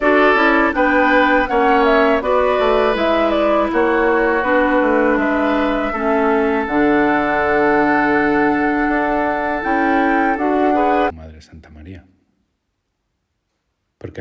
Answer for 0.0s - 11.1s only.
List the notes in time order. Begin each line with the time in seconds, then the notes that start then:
0.00 D4 F#4 A4 D5
0.34 C#4 E4
0.72 B3 D4 B4 G5
1.47 A#3 C#4 C#5 F#5
1.84 E5
2.21 B3 F#4 B4 D5
2.59 A3
2.93 G#3 E4 E5
3.30 D5
3.72 A#3 F#4 C#5
4.43 B3 D4 B4
4.81 A3
5.17 G#3 B4 E5
5.92 A3 C#4 A4
6.66 D3 D4 F#5
8.88 D4
9.62 C#4 E4 G5
10.36 D4 F#4 F#5
10.73 G#4 B4